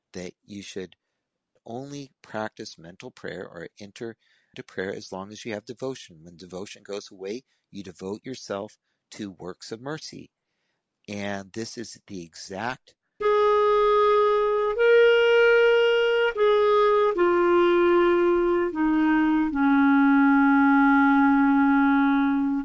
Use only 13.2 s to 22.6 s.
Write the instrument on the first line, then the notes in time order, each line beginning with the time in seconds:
clarinet
13.20 G#4
14.75 A#4
16.35 G#4
17.15 F4
18.71 D#4
19.51 C#4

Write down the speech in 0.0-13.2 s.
that you should only practice mental prayer or enter to prayer as long as you have devotion. When devotion goes away, you devote yourself to works of mercy. And this is the exact